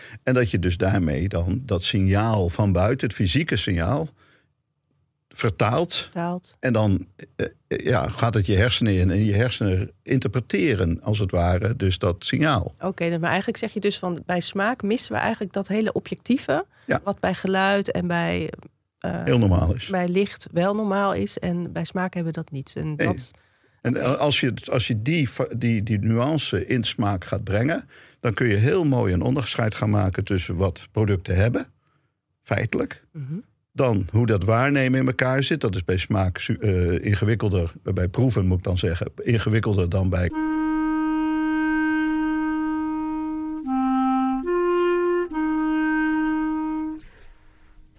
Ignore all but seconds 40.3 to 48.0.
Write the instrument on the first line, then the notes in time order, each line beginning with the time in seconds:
clarinet
40.30 D#4
43.63 C4
44.43 F4
45.30 D#4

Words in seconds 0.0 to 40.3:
En dat je dus daarmee dan dat signaal van buiten, het fysieke signaal, vertaalt. vertaalt. En dan uh, ja, gaat het je hersenen in en je hersenen interpreteren als het ware dus dat signaal. Oké, okay, maar eigenlijk zeg je dus van bij smaak missen we eigenlijk dat hele objectieve, ja. wat bij geluid en bij. Uh, Heel normaal is. Bij licht wel normaal is en bij smaak hebben we dat niet. En nee. dat. En als je, als je die, die, die nuance in smaak gaat brengen, dan kun je heel mooi een onderscheid gaan maken tussen wat producten hebben, feitelijk. Mm -hmm. Dan hoe dat waarnemen in elkaar zit. Dat is bij smaak uh, ingewikkelder, bij proeven moet ik dan zeggen, ingewikkelder dan bij